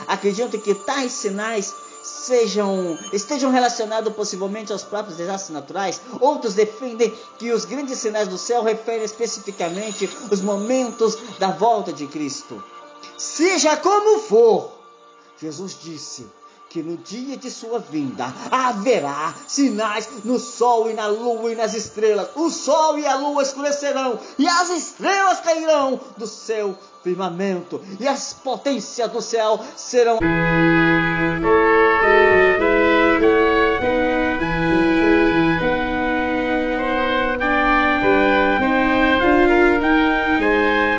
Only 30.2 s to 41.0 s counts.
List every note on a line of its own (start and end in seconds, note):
30.20 31.38 E3
30.20 31.99 E4
30.20 31.41 G#4
30.20 31.40 B4
31.42 32.01 A3
31.42 32.59 A4
31.42 32.01 C#5
32.01 32.30 G#3
32.01 32.59 F#4
32.01 32.60 D#5
32.30 32.56 F#3
32.56 33.16 G#3
32.56 33.79 E4
32.56 33.19 B4
32.56 33.20 E5
33.18 33.78 A3
33.18 33.81 C#5
33.18 34.40 F#5
33.80 34.39 B3
33.80 34.39 D#4
33.80 36.77 B4
34.39 34.69 E3
34.39 35.57 E4
34.39 35.60 G#5
34.70 35.00 F#3
35.00 35.29 G#3
35.29 35.59 E3
35.57 38.00 B3
35.57 37.37 D#4
35.57 37.39 F#5
36.77 37.37 C5
37.39 38.60 D4
37.39 38.00 D5
37.39 39.19 G5
38.01 38.58 G3
38.01 38.60 B4
38.58 39.18 C4
38.58 39.20 D#4
38.58 39.49 C5
39.19 39.81 D4
39.19 39.79 F4
39.19 39.79 F5
39.49 40.39 A#4
39.79 40.98 D#4
39.79 40.38 D#4
39.79 40.40 G5
40.38 40.98 G#3
40.38 40.98 C5
40.38 40.98 G#5